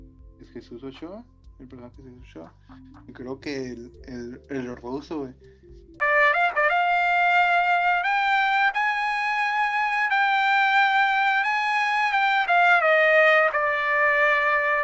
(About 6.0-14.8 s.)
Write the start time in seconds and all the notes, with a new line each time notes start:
6.00 D5
6.33 F5
6.55 D5
6.69 F5
8.03 G5
8.73 G#5
10.10 G5
11.44 G#5
12.12 G5
12.47 F5
12.81 D#5
13.52 D5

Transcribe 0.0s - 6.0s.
el Jesús Ochoa, el personaje de Jesús Ochoa. Y creo que el, el, el ruso, güey.